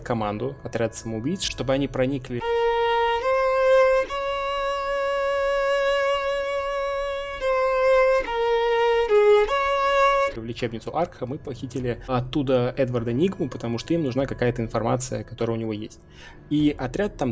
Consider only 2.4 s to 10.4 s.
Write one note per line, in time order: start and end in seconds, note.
2.40 3.22 A#4
3.22 4.05 C5
4.08 7.40 C#5
7.40 8.23 C5
8.26 9.09 A#4
9.09 9.47 G#4
9.47 10.31 C#5